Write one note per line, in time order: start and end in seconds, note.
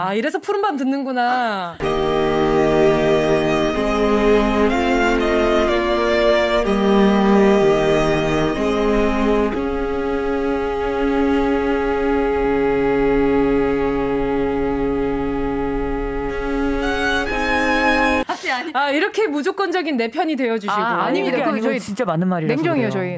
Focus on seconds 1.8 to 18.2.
1.80 3.74 D#3
1.80 3.74 A#3
1.80 3.74 G4
1.80 4.68 D#5
3.74 4.71 G#3
3.74 5.67 C4
3.74 4.71 G#4
4.68 5.68 A3
4.68 6.62 F4
4.68 5.17 F5
5.20 5.68 D#5
5.68 6.65 A#3
5.68 8.54 A#3
5.68 6.64 D5
6.62 7.61 G3
6.62 8.56 G4
6.62 9.52 D#5
7.61 8.55 D#3
8.54 9.52 G#3
8.54 9.51 C4
8.54 18.23 G#4
9.52 12.44 C#4
9.52 17.29 C#4
9.52 16.78 F5
12.44 16.30 C#3
16.30 17.27 C#4
16.81 17.26 F#5
17.26 18.23 C4
17.26 18.23 D#4
17.26 18.22 G#5